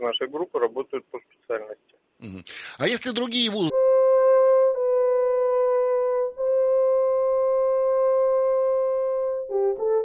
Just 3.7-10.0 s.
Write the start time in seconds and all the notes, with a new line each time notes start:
3.70 C5
4.74 B4
6.36 C5
9.49 G4
9.78 A4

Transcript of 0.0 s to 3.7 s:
нашей группы работают по специальности. А если другие вузы